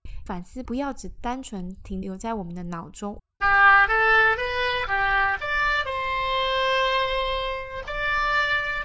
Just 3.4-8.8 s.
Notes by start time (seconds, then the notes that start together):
3.40 G4
3.88 A4
4.37 B4
4.87 G4
5.40 D5
5.85 C5
7.86 D5